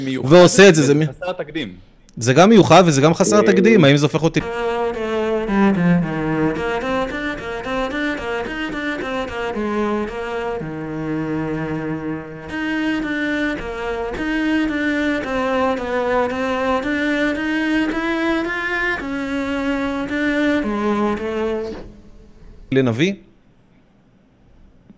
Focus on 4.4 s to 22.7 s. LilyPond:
\new Staff \with { instrumentName = "cello" } { \time 4/4 \tempo 4 = 111 ais4 a4 g8 f8 dis4 | ais8 c'8 d'8 ais8 c'8 d'8 ais8 dis'8 | d'8 c'8 ais8 gis4 ais4 dis8~ | dis2. dis'4 |
d'4 ais4 dis'4 d'4 | c'4 b4 c'4 d'4 | dis'4 e'4 f'4 cis'4~ | cis'4 d'4 gis4 a4 | }